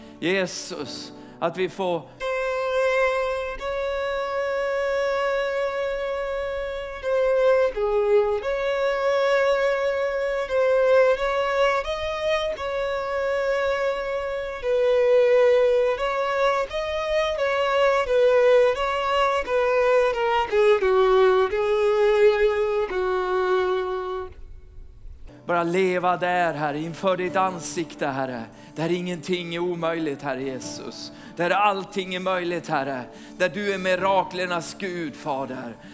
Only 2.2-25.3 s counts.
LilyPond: \new Staff \with { instrumentName = "violin" } { \time 4/4 \tempo 4 = 87 c''2 cis''2~ | cis''2. c''4 | gis'4 cis''2. | c''4 cis''4 dis''4 cis''4~ |
cis''2 b'2 | cis''4 dis''4 cis''4 b'4 | cis''4 b'4 ais'8 gis'8 fis'4 | gis'2 fis'2 | }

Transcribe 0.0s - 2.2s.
Jesus. Att vi får